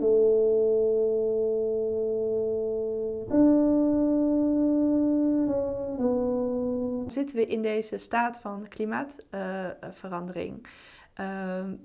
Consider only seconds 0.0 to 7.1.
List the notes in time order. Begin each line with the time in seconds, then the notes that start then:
0.00 A3
3.30 D4
5.46 C#4
5.98 B3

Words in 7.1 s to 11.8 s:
zitten we in deze staat van klimaatverandering? Ehm,